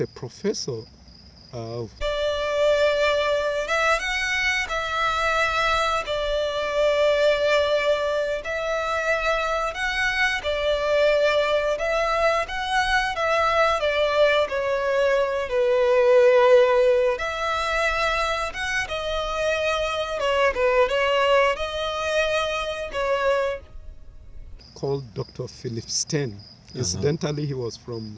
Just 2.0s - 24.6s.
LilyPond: \new Staff \with { instrumentName = "violin" } { \time 4/4 \tempo 4 = 89 d''2~ d''8 e''8 fis''4 | e''2 d''2~ | d''4. e''2 fis''8~ | fis''8 d''2 e''4 fis''8~ |
fis''8 e''4 d''4 cis''4. | b'2~ b'8 e''4.~ | e''8 fis''8 dis''2 cis''8 b'8 | cis''4 dis''2 cis''4 | }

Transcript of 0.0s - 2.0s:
a professor uh,